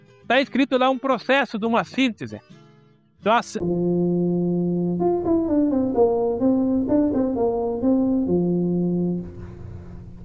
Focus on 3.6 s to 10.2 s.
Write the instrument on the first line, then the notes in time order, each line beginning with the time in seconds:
tuba
3.60 F3
4.99 F4
5.25 E4
5.48 D4
5.70 C4
5.94 A#3
6.39 C4
6.88 D4
7.13 C4
7.35 A#3
7.81 C4
8.26 F3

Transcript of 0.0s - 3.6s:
está escrito lá um processo de uma síntese. Então,